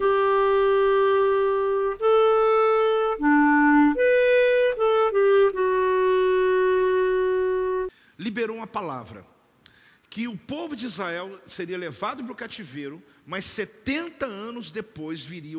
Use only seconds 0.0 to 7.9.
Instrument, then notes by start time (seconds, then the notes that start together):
clarinet
0.00 G4
2.00 A4
3.19 D4
3.95 B4
4.76 A4
5.11 G4
5.53 F#4